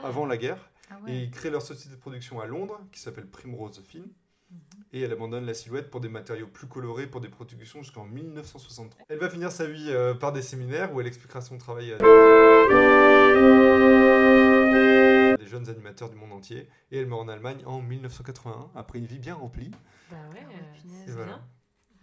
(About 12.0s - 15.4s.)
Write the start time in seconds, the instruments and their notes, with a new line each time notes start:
12.00 tuba A3, horn E4, clarinet A4, trumpet C5
12.65 tuba B3, horn D4, clarinet G4, trumpet D5
13.34 horn C4, tuba C4, trumpet D#5
14.71 horn G4, clarinet C5